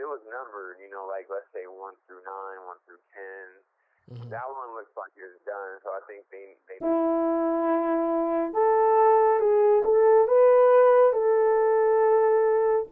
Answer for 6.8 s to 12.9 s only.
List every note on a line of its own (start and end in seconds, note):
6.81 8.53 E4
8.53 9.39 A4
9.39 9.82 G#4
9.84 10.27 A4
10.27 11.12 B4
11.12 12.86 A4